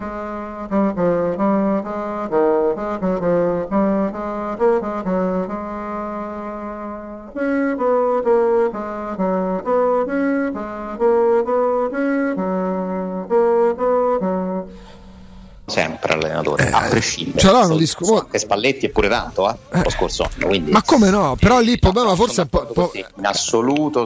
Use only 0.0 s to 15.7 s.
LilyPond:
\new Staff \with { instrumentName = "bassoon" } { \time 4/4 \tempo 4 = 131 gis4. g8 f4 g4 | gis4 dis4 gis8 fis8 f4 | g4 gis4 ais8 gis8 fis4 | gis1 |
cis'4 b4 ais4 gis4 | fis4 b4 cis'4 gis4 | ais4 b4 cis'4 fis4~ | fis4 ais4 b4 fis4 | }